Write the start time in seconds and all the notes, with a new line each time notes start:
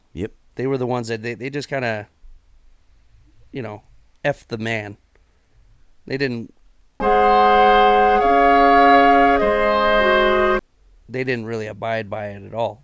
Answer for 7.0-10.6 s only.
7.00 G#3 G#4 C5 F#5
8.19 C#4 C#5 F5
9.37 G#3 C5 D#5
9.99 F#4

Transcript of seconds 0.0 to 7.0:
Yep. They were the ones that they, they just kind of, you know, F the man. They didn't.